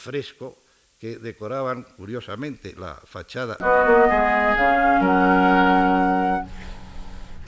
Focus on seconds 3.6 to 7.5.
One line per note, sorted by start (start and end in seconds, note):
3.60 3.85 B3
3.60 4.56 B3
3.60 4.07 F#4
3.60 4.54 D#5
3.85 4.09 A#3
4.09 4.56 G#3
4.09 5.00 G#4
4.56 5.00 C#3
4.56 6.45 C#4
4.56 5.04 F5
5.00 6.42 F#3
5.00 6.42 A#4
5.00 6.47 F#5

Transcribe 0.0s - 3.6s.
fresco que decoraban curiosamente la fachada